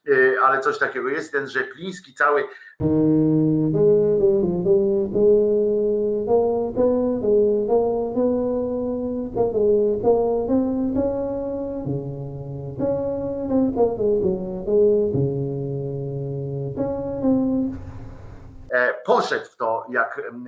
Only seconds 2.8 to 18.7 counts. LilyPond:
\new Staff \with { instrumentName = "tuba" } { \time 4/4 \tempo 4 = 129 dis2 gis4 g8 f8 | g4 gis2~ gis8 ais8~ | ais8 b4 gis4 ais4 b8~ | b2 ais8 gis4 ais8~ |
ais8 c'4 cis'2 cis8~ | cis4. cis'4. c'8 ais8 | gis8 fis4 gis4 cis4.~ | cis2 cis'4 c'4 | }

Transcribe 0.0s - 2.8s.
ale coś takiego jest. Ten Rzepliński cały